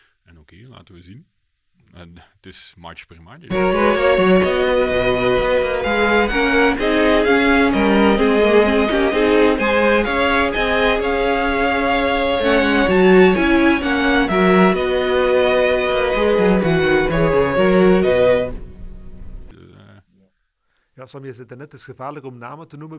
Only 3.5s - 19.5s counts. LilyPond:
<<
  \new Staff \with { instrumentName = "violin" } { \time 4/4 \tempo 4 = 128 cis''2 dis''2~ | dis''4 f''4 fis''4 dis''4 | f''4 dis''2.~ | dis''4 gis''4 f''4 gis''4 |
f''2. fis''4 | a''4 gis''4 fis''4 e''4 | dis''1 | fis''4 cis''2 dis''4 | }
  \new Staff \with { instrumentName = "violin" } { \time 4/4 ais'8 b'8 cis''4. b'4.~ | b'2 ais'4 gis'4~ | gis'4 ais'4 gis'4. g'8 | gis'4 c''4 cis''4 dis''4 |
cis''1~ | cis''2. ais'4 | b'1~ | b'2 ais'4 b'4 | }
  \new Staff \with { instrumentName = "viola" } { \time 4/4 fis'1~ | fis'4 gis'4 cis'4 dis'4 | cis'2 c'8 ais8 c'8 cis'8 | dis'4 gis'2.~ |
gis'2. cis'4 | fis'4 e'4 cis'4 fis'4~ | fis'2. gis'4 | fis'4 gis'4 fis'2 | }
  \new Staff \with { instrumentName = "cello" } { \time 4/4 fis8 gis8 ais8 fis8 b4 b,4 | b8 ais8 gis4 ais4 c'4 | cis'4 g4 gis4. ais8 | c'4 gis4 cis'4 c'4 |
cis'2. a8 gis8 | fis4 cis'4 ais4 fis4 | b2~ b8 ais8 gis8 fis8 | e8 dis8 e8 cis8 fis4 b,4 | }
>>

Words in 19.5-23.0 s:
Dus, eh, Ja, Sam, je zit er net, het is gevaarlijk om namen te noemen.